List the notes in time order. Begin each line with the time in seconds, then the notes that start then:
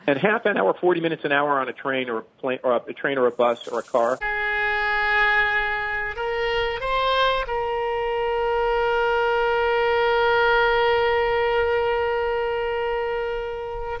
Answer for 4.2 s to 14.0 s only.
4.20 G#4
6.16 A#4
6.80 C5
7.47 A#4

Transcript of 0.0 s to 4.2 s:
And half an hour, 40 minutes an hour on a train or a plane, or a, a train or a bus or a car.